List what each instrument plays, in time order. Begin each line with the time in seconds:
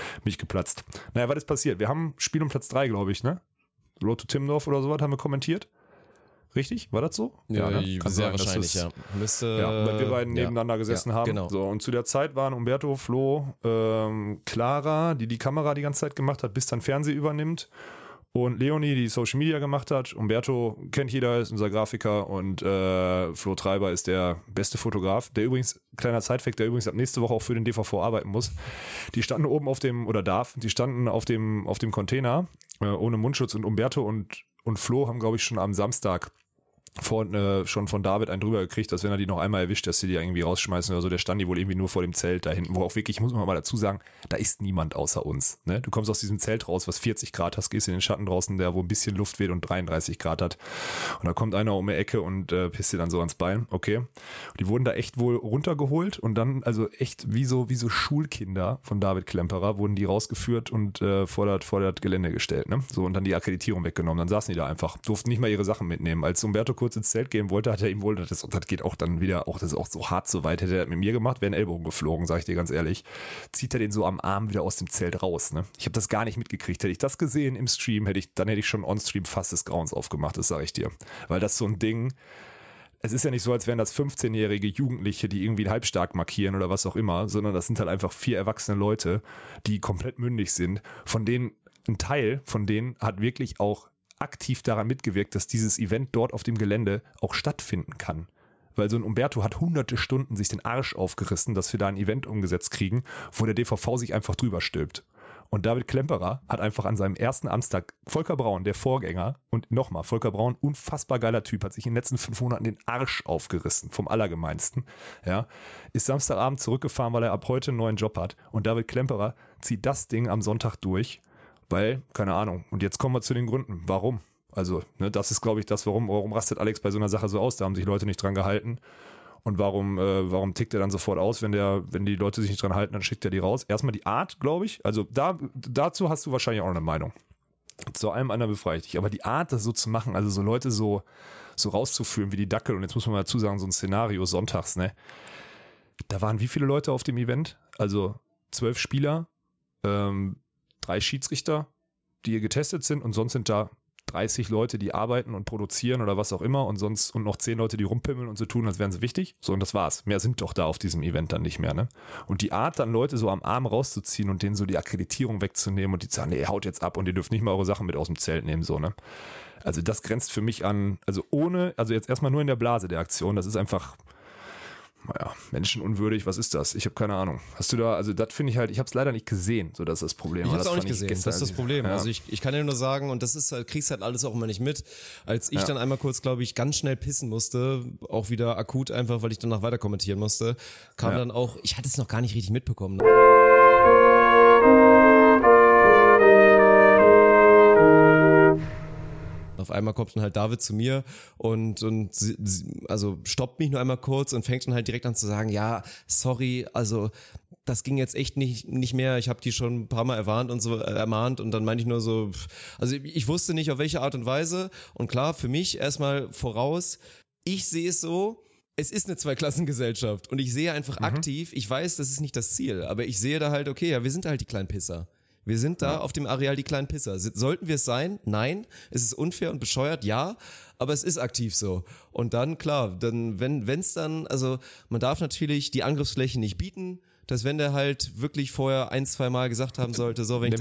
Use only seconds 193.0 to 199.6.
193.00 tuba A3, trombone F4, trumpet C5, horn C5
193.83 tuba A#3, trumpet C#5
194.23 horn A#4
194.61 tuba C4, trombone D#4, trumpet C5
195.01 horn A4
195.41 tuba A#3, trombone F4, horn A#4, trumpet D5
195.84 tuba G#3
196.19 tuba G3, trombone D#4, trumpet D#5
196.58 trumpet D5
196.98 tuba G#3, trumpet C5
197.38 horn G#4
197.75 tuba D#3, trumpet A#4
198.19 horn G4